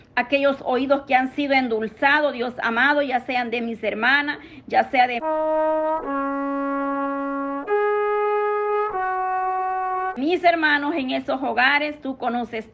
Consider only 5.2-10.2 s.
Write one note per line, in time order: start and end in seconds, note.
5.20 6.02 D#4
6.03 7.67 C#4
7.67 8.90 G#4
8.92 10.15 F#4